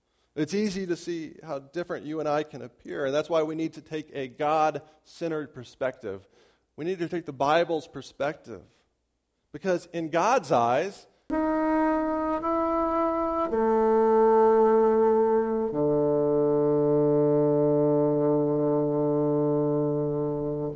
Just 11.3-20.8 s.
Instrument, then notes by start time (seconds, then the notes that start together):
bassoon
11.30 D#4
12.41 E4
13.50 A3
15.71 D3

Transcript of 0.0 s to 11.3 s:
it's easy to see how different you and I can appear, and that's why we need to take a God centered perspective. We need to take the Bible's perspective. Because in God's eyes,